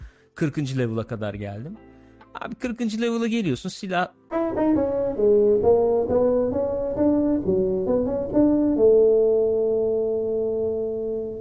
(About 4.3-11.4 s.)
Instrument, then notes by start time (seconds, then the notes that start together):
tuba
4.31 E4
4.56 D#4
4.75 C#4
5.16 G#3
5.62 A#3
6.08 B3
6.51 C#4
6.96 D4
7.45 F#3
7.86 B3
8.06 C#4
8.33 D4
8.76 A3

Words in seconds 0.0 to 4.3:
40. level'a kadar geldim. Abi 40. level'a geliyorsun silah